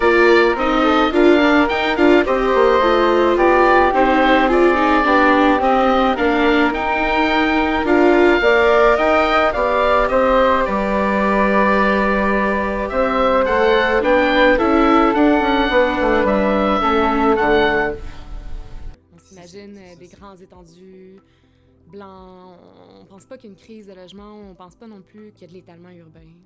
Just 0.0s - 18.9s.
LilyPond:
<<
  \new Staff \with { instrumentName = "oboe" } { \time 4/4 \tempo 4 = 107 d''4 dis''4 f''4 g''8 f''8 | dis''2 d''4 c''4 | d''2 dis''4 f''4 | g''2 f''2 |
g''4 f''4 dis''4 d''4~ | d''2. e''4 | fis''4 g''4 e''4 fis''4~ | fis''4 e''2 fis''4 | }
  \new Staff \with { instrumentName = "flute" } { \time 4/4 ais'4. a'8 ais'2 | c''2 g'2 | gis'4 g'2 ais'4~ | ais'2. d''4 |
dis''4 d''4 c''4 b'4~ | b'2. c''4~ | c''4 b'4 a'2 | b'2 a'2 | }
  \new Staff \with { instrumentName = "viola" } { \time 4/4 f'4 dis'4 f'8 d'8 dis'8 f'8 | g'4 f'2 dis'4 | f'8 dis'8 d'4 c'4 d'4 | dis'2 f'4 ais'4~ |
ais'4 g'2.~ | g'1 | a'4 d'4 e'4 d'4~ | d'2 cis'4 a4 | }
  \new Staff \with { instrumentName = "bassoon" } { \time 4/4 ais4 c'4 d'4 dis'8 d'8 | c'8 ais8 a4 b4 c'4~ | c'4 b4 c'4 ais4 | dis'2 d'4 ais4 |
dis'4 b4 c'4 g4~ | g2. c'4 | a4 b4 cis'4 d'8 cis'8 | b8 a8 g4 a4 d4 | }
>>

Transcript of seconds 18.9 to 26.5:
On s'imagine euh, des grands étendues, blancs. On pense pas qu'il y a une crise de logement. On pense pas non plus qu'il y a de l'étalement urbain.